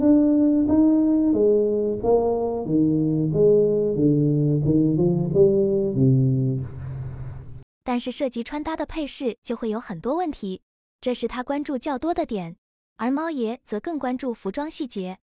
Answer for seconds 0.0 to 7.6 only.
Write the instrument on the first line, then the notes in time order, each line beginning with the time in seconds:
tuba
0.00 D4
0.68 D#4
1.32 G#3
2.03 A#3
2.65 D#3
3.33 G#3
3.95 D3
4.64 D#3
4.97 F3
5.33 G3
5.94 C3